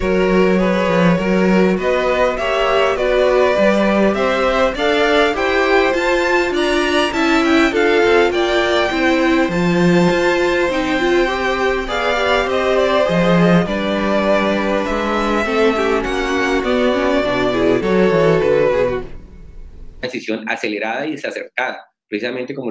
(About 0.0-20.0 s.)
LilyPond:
<<
  \new Staff \with { instrumentName = "violin" } { \time 4/4 \tempo 4 = 101 cis''2. dis''4 | e''4 d''2 e''4 | f''4 g''4 a''4 ais''4 | a''8 g''8 f''4 g''2 |
a''2 g''2 | f''4 dis''8 d''8 dis''4 d''4~ | d''4 e''2 fis''4 | d''2 cis''4 b'4 | }
  \new Staff \with { instrumentName = "violin" } { \time 4/4 ais'4 b'4 ais'4 b'4 | cis''4 b'2 c''4 | d''4 c''2 d''4 | e''4 a'4 d''4 c''4~ |
c''1 | d''4 c''2 b'4~ | b'2 a'8 g'8 fis'4~ | fis'4. gis'8 a'4. gis'16 fis'16 | }
  \new Staff \with { instrumentName = "viola" } { \time 4/4 fis'4 gis'4 fis'2 | g'4 fis'4 g'2 | a'4 g'4 f'2 | e'4 f'2 e'4 |
f'2 dis'8 f'8 g'4 | gis'8 g'4. gis'4 d'4~ | d'2 c'8 cis'4. | b8 cis'8 d'8 e'8 fis'2 | }
  \new Staff \with { instrumentName = "cello" } { \time 4/4 fis4. f8 fis4 b4 | ais4 b4 g4 c'4 | d'4 e'4 f'4 d'4 | cis'4 d'8 c'8 ais4 c'4 |
f4 f'4 c'2 | b4 c'4 f4 g4~ | g4 gis4 a4 ais4 | b4 b,4 fis8 e8 d8 b,8 | }
>>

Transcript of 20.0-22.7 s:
decisión acelerada y desacertada, precisamente como